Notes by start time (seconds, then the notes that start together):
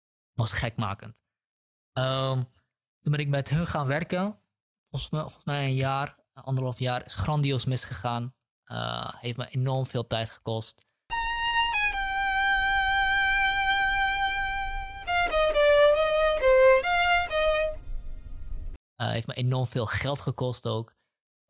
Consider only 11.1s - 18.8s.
11.10 A#5
11.73 G#5
11.92 G5
15.07 F5
15.30 D#5
15.53 D5
15.95 D#5
16.41 C5
16.83 F5
17.30 D#5